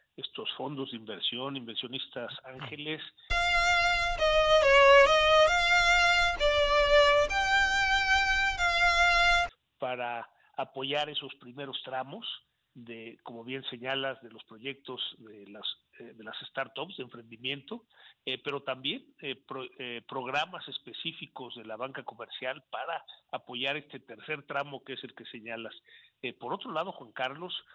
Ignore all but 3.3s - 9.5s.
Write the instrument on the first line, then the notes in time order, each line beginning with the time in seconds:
violin
3.30 F5
4.18 D#5
4.62 C#5
5.06 D#5
5.47 F5
6.39 D5
7.29 G5
8.57 F5